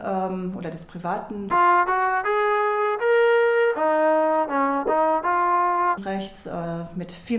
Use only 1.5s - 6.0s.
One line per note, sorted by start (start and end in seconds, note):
1.50 1.86 F4
1.86 2.24 F#4
2.24 2.99 G#4
2.99 3.74 A#4
3.75 4.48 D#4
4.48 4.86 C#4
4.88 5.23 D#4
5.23 5.98 F4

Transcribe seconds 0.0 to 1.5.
ähm, oder des privaten